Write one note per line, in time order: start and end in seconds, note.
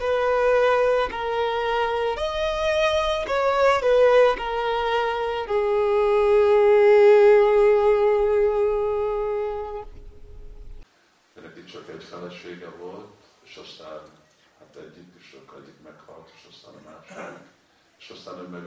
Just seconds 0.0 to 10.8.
0.00 1.09 B4
1.11 2.16 A#4
2.16 3.25 D#5
3.27 3.82 C#5
3.82 4.36 B4
4.37 5.46 A#4
5.46 9.82 G#4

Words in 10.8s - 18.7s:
neki csak egy felesége volt, és aztán hát egyik, és akkor egyik meghalt, és aztán a másik. És aztán ő meg